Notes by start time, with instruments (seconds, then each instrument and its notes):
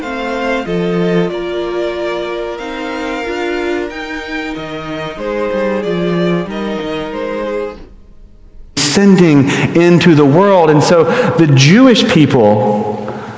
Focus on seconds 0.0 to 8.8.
0.00 cello A3, viola C4, violin C5 F5
0.65 cello F3, viola F4, violin A4 D#5
1.29 cello A#3, violin A#4 D5
2.57 cello C4, viola D#4, violin F5
3.25 cello D4, viola F4
3.89 cello D#4, viola D#4, violin G5
4.54 cello D#3, violin D#5
5.16 cello G#3, violin G#4 C5
5.52 cello G3
5.82 cello F3, viola F4, violin D5
6.45 cello G3, viola D#4, violin A#4 D#5
6.81 cello D#3
7.12 cello G#3, violin C5
7.44 violin G#4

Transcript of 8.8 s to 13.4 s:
sending into the world. And so the Jewish people,